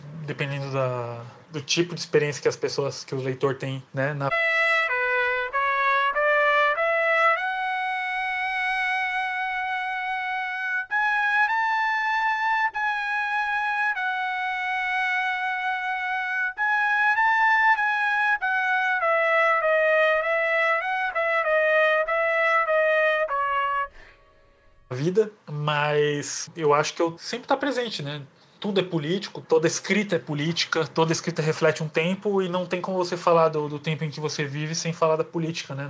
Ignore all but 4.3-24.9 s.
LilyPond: \new Staff \with { instrumentName = "trumpet" } { \time 4/4 \tempo 4 = 98 e''4 b'4 cis''4 d''4 | e''4 fis''2.~ | fis''2~ fis''8. gis''4 a''16~ | a''4.~ a''16 gis''2 fis''16~ |
fis''1 | gis''4 a''4 gis''4 fis''4 | e''4 dis''4 e''4 fis''8 e''8 | dis''4 e''4 dis''4 cis''4 | }